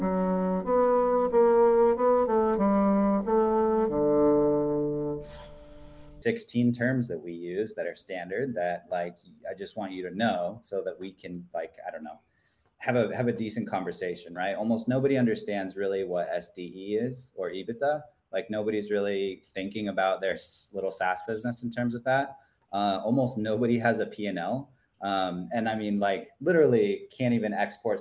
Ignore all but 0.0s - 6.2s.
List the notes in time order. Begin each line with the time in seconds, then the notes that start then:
0.00 F#3
0.64 B3
1.31 A#3
1.96 B3
2.26 A3
2.57 G3
3.25 A3
3.88 D3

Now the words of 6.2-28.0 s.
16 terms that we use that are standard that like i just want you to know so that we can like i don't know have a have a decent conversation right? Almost nobody understands really what sde is or ebitda. Like nobody's really thinking about their little saas business in terms of that. Uh, almost nobody has a p&l um, and i mean like literally can't even export